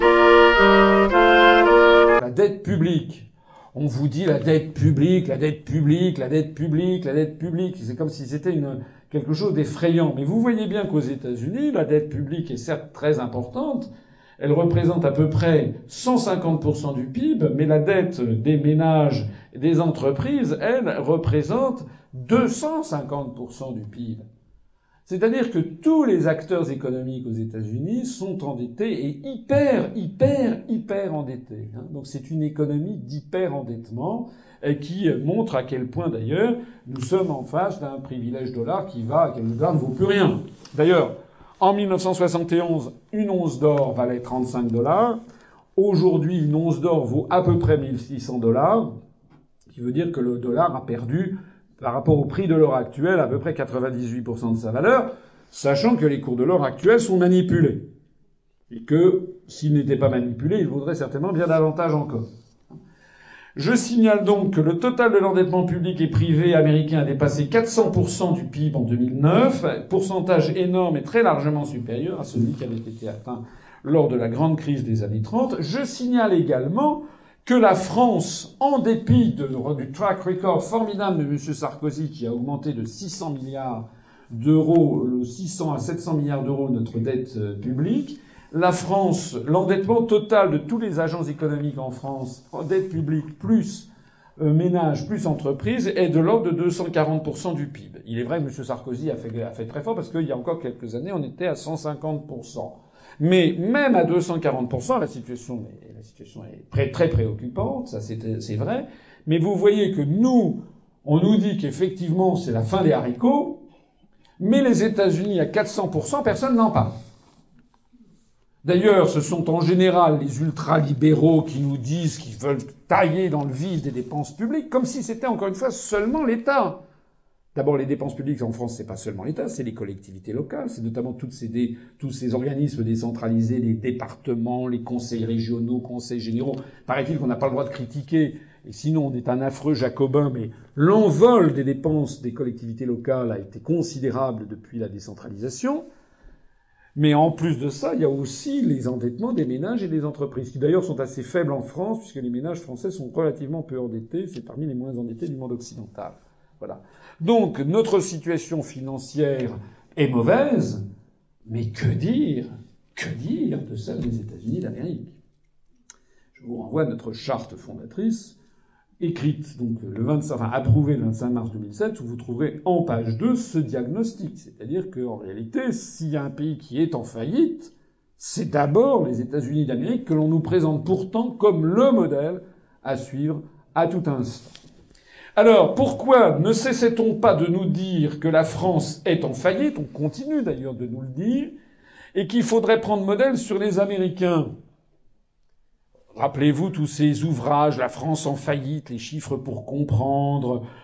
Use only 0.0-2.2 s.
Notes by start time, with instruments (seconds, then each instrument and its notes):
0.00 bassoon A#3, clarinet F4, oboe A#4, flute D5
0.54 bassoon G3, clarinet G4, flute D#5
1.09 bassoon A3, clarinet F4, oboe C5, flute F5
1.64 bassoon A#3, oboe A#4, flute D5
2.07 oboe G#4